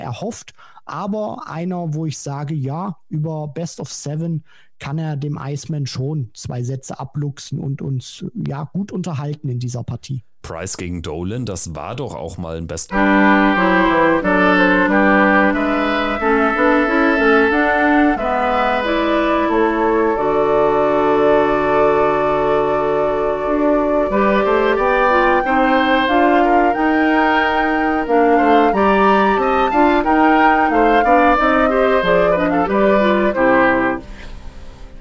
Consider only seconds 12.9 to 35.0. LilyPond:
<<
  \new Staff \with { instrumentName = "flute" } { \time 4/4 \tempo 4 = 91 b'4 c''4 d''8 c''8 b'4 | e''2. fis''4 | e''4 d''4 cis''4 d''4~ | d''1~ |
d''2 g''2 | f''4 g''2 f''4 | ais''4 a''4 g''4 f''4 | dis''4 d''8 dis''16 f''16 d''4 c''4 | }
  \new Staff \with { instrumentName = "oboe" } { \time 4/4 g'2 a'4 g'4 | b'4 a'2. | b'2 a'2~ | a'1~ |
a'4 b'8 c''8 d''4 c''4~ | c''8 ais'2. c''8 | d''4 dis''8 f''8 ais'4 c''8 d''8~ | d''8 c''4 b'16 a'16 b'4 g'4 | }
  \new Staff \with { instrumentName = "clarinet" } { \time 4/4 d'4 e'4 d'2~ | d'4 cis'8 d'8 e'8 cis'8 d'4 | b4 e'2 fis'4~ | fis'1~ |
fis'4 g'4. f'8 dis'4 | f'4 dis'2 d'4 | g'4. f'8 dis'4. d'8 | dis'8 g'8 gis'8 d'8 g'8 f'8 e'4 | }
  \new Staff \with { instrumentName = "bassoon" } { \time 4/4 g4 fis8 e8 fis4 g4 | gis4 a8 b8 cis'8 a8 d'4 | gis2 a4 d4~ | d1 |
d'4 g8 a8 b4 c'4 | d'4 dis'2 ais8 a8 | g4 c'8 d'8 dis'4 a8 b8 | c'4 f4 g4 c4 | }
>>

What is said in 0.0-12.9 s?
erhofft. Aber einer, wo ich sage, ja, über Best of Seven kann er dem Iceman schon zwei Sätze abluchsen und uns ja gut unterhalten in dieser Partie. Price gegen Dolan, das war doch auch mal ein Best